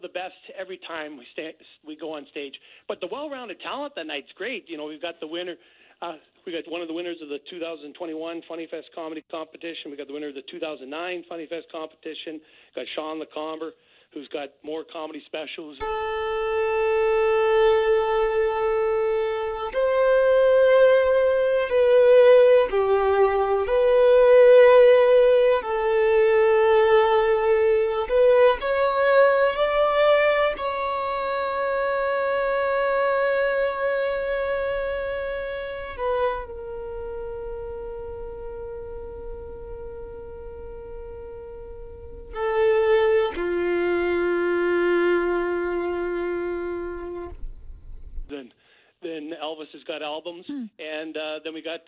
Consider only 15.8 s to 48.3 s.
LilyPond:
\new Staff \with { instrumentName = "violin" } { \time 4/4 \tempo 4 = 61 a'1 | c''2 b'4 g'4 | b'2 a'2~ | a'8 b'8 cis''4 d''4 cis''4~ |
cis''1~ | cis''8 b'8 ais'2.~ | ais'2. a'4 | f'1 | }